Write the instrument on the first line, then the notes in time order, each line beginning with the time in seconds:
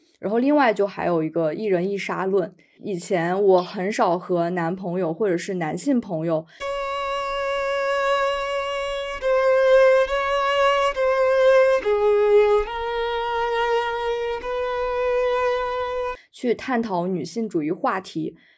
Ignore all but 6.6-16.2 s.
violin
6.60 C#5
9.21 C5
10.07 C#5
10.94 C5
11.83 G#4
12.66 A#4
14.42 B4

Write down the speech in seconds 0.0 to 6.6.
然后另外就还有一个一人一杀论，以前我很少和男朋友或者是男性朋友